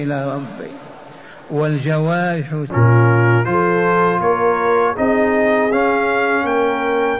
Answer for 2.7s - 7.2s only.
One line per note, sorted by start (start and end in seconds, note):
2.70 3.46 A#2
2.70 3.45 C#4
2.70 3.46 F4
2.70 3.45 A#4
3.45 4.19 F3
3.45 4.95 F4
3.45 4.19 A4
3.45 4.20 C5
4.19 4.94 A#3
4.19 4.93 A#4
4.19 4.95 C#5
4.93 5.72 C4
4.93 5.70 D#4
4.93 6.43 G#4
4.93 5.71 D#5
5.71 6.43 C#4
5.71 7.19 C#4
5.71 6.46 F5
6.43 7.18 A#3
6.43 7.19 A#4
6.43 7.19 G5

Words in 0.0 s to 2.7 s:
لربه والجوارح